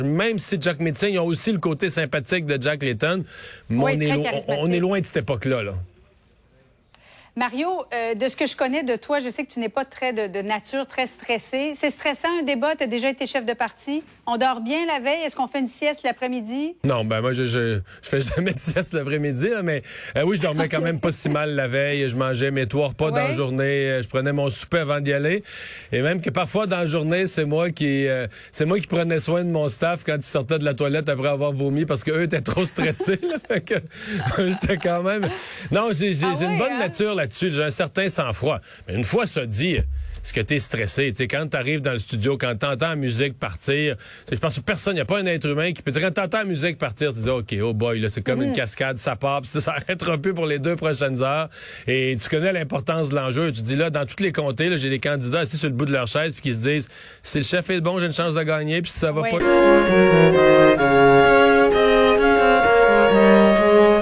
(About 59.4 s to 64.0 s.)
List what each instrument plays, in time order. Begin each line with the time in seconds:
59.40 cello A#3, horn C#4, violin F4, clarinet C#5
59.63 cello G#3
59.88 cello F#3, horn F#4, violin A#4
60.10 cello E3
60.31 cello D#3, violin C5, clarinet D#5
60.76 cello C#3, horn G#4, violin C#5, clarinet F5
61.24 cello C#4
61.72 cello C4, violin D#5, clarinet D#5
62.17 cello C#4, violin C#5, clarinet F5
62.39 cello C4
62.61 cello A#3, horn A#4
62.87 cello G#3
63.10 cello G3, clarinet D#5
63.57 cello G#3, horn G#4